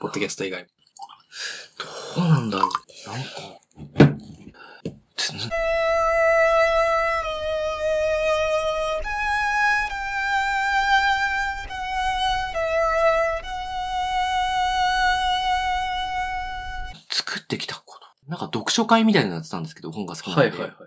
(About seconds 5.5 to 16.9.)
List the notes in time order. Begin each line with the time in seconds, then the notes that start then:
5.50 E5
7.22 D#5
9.03 G#5
9.89 G5
11.69 F#5
12.53 E5
13.42 F#5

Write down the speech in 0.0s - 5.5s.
ポッドキャスト以外も。どうなんだろう。なんか、つ